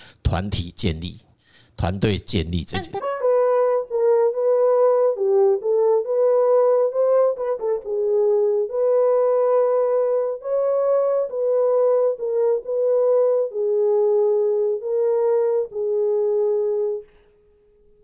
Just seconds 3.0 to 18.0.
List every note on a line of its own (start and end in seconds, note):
3.00 3.21 C#5
3.21 3.86 B4
3.90 4.33 A#4
4.33 5.16 B4
5.16 5.60 G4
5.61 6.04 A4
6.04 6.92 B4
6.92 7.35 C5
7.37 7.58 B4
7.59 7.81 A4
7.85 8.69 G#4
8.69 10.41 B4
10.41 11.28 C#5
11.29 12.17 B4
12.18 12.62 A#4
12.64 13.51 B4
13.51 14.81 G#4
14.81 15.68 A#4
15.71 17.03 G#4